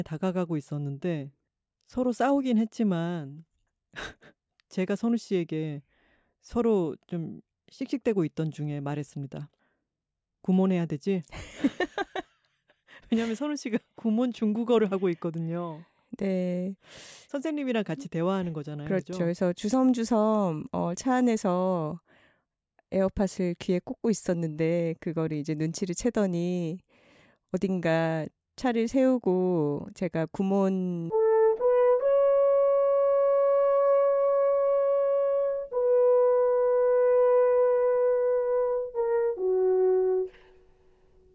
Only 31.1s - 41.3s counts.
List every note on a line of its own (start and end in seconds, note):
31.10 31.56 A4
31.60 32.00 B4
32.00 35.69 C#5
35.72 38.94 B4
38.94 39.37 A#4
39.37 40.29 F#4